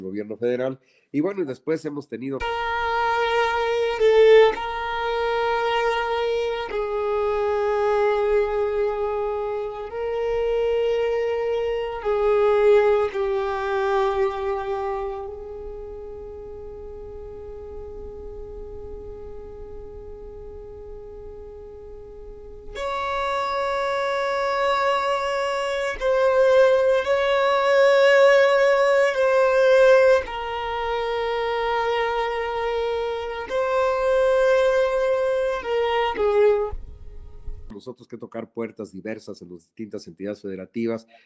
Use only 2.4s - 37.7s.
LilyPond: \new Staff \with { instrumentName = "violin" } { \time 4/4 \tempo 4 = 56 ais'4. a'8 ais'2 | gis'2. ais'4~ | ais'4 gis'4 g'2 | gis'1~ |
gis'2. cis''4~ | cis''2 c''4 cis''4~ | cis''4 c''4 ais'2~ | ais'4 c''2 ais'8 gis'8 | }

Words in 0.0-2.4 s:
gobierno federal. Y bueno, y después hemos tenido